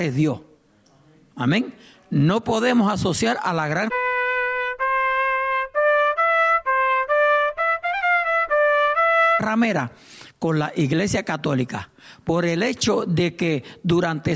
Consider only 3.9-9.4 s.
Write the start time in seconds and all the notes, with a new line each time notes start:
3.90 B4
4.79 C5
5.74 D5
6.16 E5
6.65 C5
7.08 D5
7.57 E5
7.82 F5
7.93 G5
8.02 F5
8.24 E5
8.49 D5
8.95 E5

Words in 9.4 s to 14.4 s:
ramera con la iglesia católica por el hecho de que durante